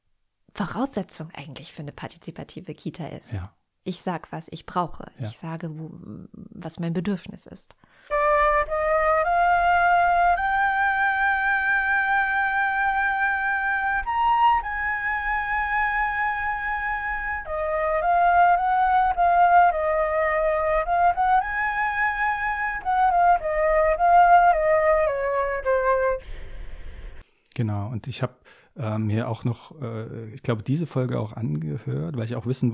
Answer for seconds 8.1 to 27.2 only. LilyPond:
\new Staff \with { instrumentName = "flute" } { \time 4/4 \tempo 4 = 106 d''4 dis''4 f''2 | g''1~ | g''2~ g''8 ais''4 gis''8~ | gis''1~ |
gis''8 dis''4 f''4 fis''4 f''8~ | f''8 dis''2 f''8 fis''8 gis''8~ | gis''2 fis''8 f''8 dis''4 | f''4 dis''4 cis''4 c''4 | }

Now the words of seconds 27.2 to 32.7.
Genau, und ich habe äh, mir auch noch, äh, ich glaube, diese Folge auch angehört, weil ich auch wissen